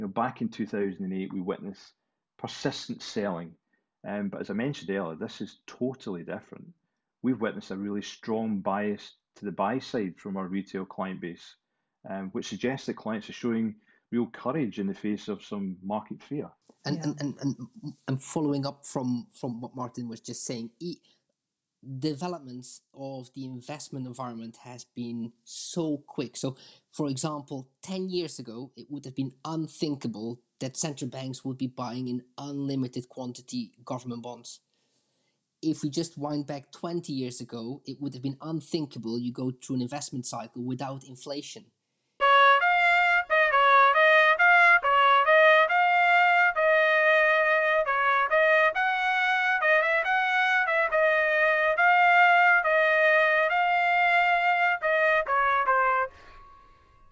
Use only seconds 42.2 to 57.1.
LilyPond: \new Staff \with { instrumentName = "trumpet" } { \time 4/4 \tempo 4 = 138 cis''4 f''4. dis''8 cis''4 | dis''4 f''4 cis''4 dis''4 | f''2 dis''2~ | dis''4 cis''4 dis''4 fis''4~ |
fis''4 dis''8 e''8 fis''4. e''8 | dis''2 f''2 | dis''2 f''2~ | f''4 dis''4 cis''4 c''4 | }